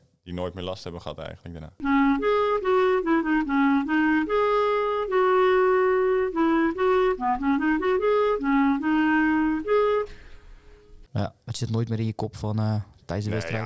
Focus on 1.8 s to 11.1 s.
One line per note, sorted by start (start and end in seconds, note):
1.80 2.19 C#4
2.19 2.60 G#4
2.61 3.02 F#4
3.02 3.22 E4
3.22 3.43 D#4
3.45 3.84 C#4
3.84 4.26 D#4
4.26 5.08 G#4
5.08 6.31 F#4
6.31 6.73 E4
6.74 7.16 F#4
7.17 7.37 B3
7.38 7.58 C#4
7.58 7.78 D#4
7.79 7.98 F#4
7.98 8.38 G#4
8.38 8.79 C#4
8.79 9.62 D#4
9.64 10.05 G#4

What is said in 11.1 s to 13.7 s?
Ja, het zit nooit meer in je kop van uh, tijdens de nee, wedstrijd.